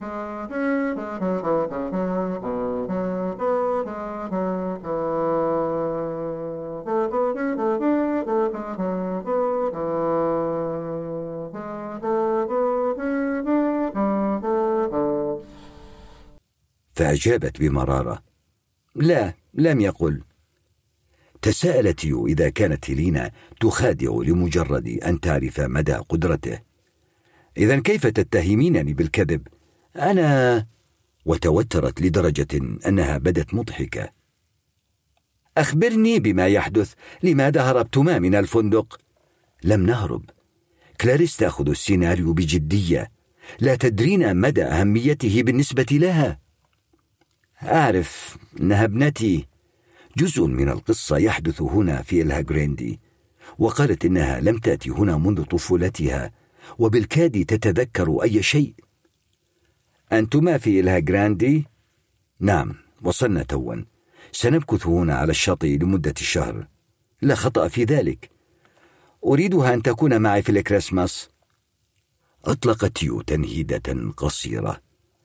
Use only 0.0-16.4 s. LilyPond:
\new Staff \with { instrumentName = "bassoon" } { \time 4/4 \tempo 4 = 125 gis4 cis'4 gis8 fis8 e8 cis8 | fis4 b,4 fis4 b4 | gis4 fis4 e2~ | e2~ e16 a8 b8 cis'8 a16~ |
a16 d'4 a8 gis8 fis4 b8.~ | b16 e2.~ e8. | gis4 a4 b4 cis'4 | d'4 g4 a4 d4 | }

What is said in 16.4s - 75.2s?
فأجابت بمرارة. لا لم يقل. تساءلت يو إذا كانت هيلينا تخادع لمجرد أن تعرف مدى قدرته. إذا كيف تتهمينني بالكذب؟ أنا وتوترت لدرجة أنها بدت مضحكة. أخبرني بما يحدث. لماذا هربتما من الفندق؟ لم نهرب. كلاريس تأخذ السيناريو بجدية. لا تدرين مدى أهميته بالنسبة لها. أعرف أنها ابنتي. جزء من القصة يحدث هنا في إلها جريندي وقالت إنها لم تأتي هنا منذ طفولتها. وبالكاد تتذكر أي شيء. أنتما في إلها جريندي؟ نعم وصلنا توا. سنمكث هنا على الشاطئ لمدة شهر. لا خطأ في ذلك. أريدها أن تكون معي في الكريسماس. أطلق تيو تنهيدة قصيرة.